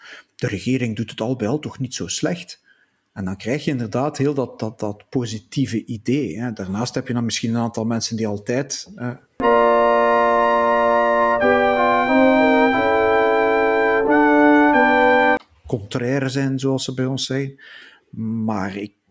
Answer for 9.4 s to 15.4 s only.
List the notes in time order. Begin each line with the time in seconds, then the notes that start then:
9.40 A#3 F4 D5 A#5
11.39 B3 G4 G5
11.76 F4
12.07 C4 D#4 C5
12.40 A#4
12.71 C#4 E4 A4
14.06 D4 F#5
14.72 B3 B4 G5